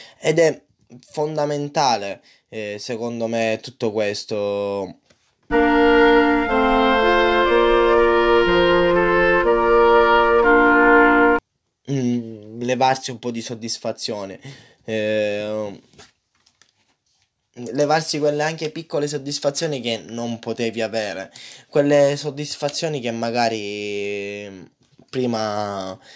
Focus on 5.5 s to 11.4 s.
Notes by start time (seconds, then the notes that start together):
5.50 A#3 D4 A#4 F5
6.46 A3 C4 C5
7.01 F4
7.44 A#3 D5
7.97 A#4
8.45 F3 C5
8.94 A4
9.42 A#3 A#4 D5
10.42 D4 F4 A#4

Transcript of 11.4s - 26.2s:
Mm, levarsi un po' di soddisfazione. Eh, levarsi quelle anche piccole soddisfazioni che non potevi avere. Quelle soddisfazioni che magari prima